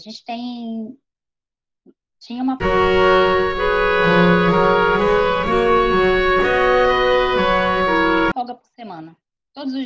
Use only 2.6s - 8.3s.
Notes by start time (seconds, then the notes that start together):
2.60 F#3 F#4 A#4 C#5
3.56 G#4 B4
4.04 F3
4.50 F#3 A#4
4.97 G#3 B4
5.45 A#3 F#4 C#5
5.91 F#3
6.43 B3 D#5
6.88 B4
7.36 F#3 C#5
7.85 E4 A#4